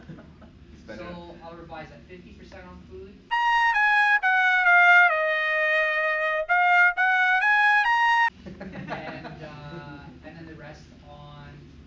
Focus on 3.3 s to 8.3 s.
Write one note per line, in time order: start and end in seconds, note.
3.30 3.73 A#5
3.73 4.19 G#5
4.22 4.65 F#5
4.65 5.09 F5
5.09 6.45 D#5
6.48 6.93 F5
6.96 7.41 F#5
7.41 7.84 G#5
7.84 8.29 A#5